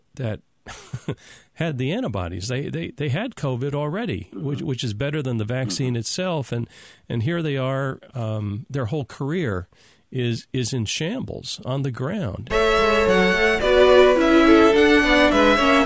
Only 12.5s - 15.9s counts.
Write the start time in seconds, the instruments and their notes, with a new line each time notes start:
12.50 cello A3, viola A4, violin C#5 E5
12.78 cello G#3
13.07 cello F#3, violin F#5
13.31 cello A3
13.60 cello B3, viola F#4, violin B4 D5
14.15 cello C#4, viola E4, violin E5
14.46 violin A4
14.73 viola D4, cello D4, violin F#5
15.03 cello B3, violin D5
15.30 cello G#3, violin B4 E5
15.55 cello A#3, viola C#4, violin C#5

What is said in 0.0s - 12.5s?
that had the antibodies. They, they they had COVID already, which which is better than the vaccine itself. And and here they are, um, their whole career is is in shambles on the ground.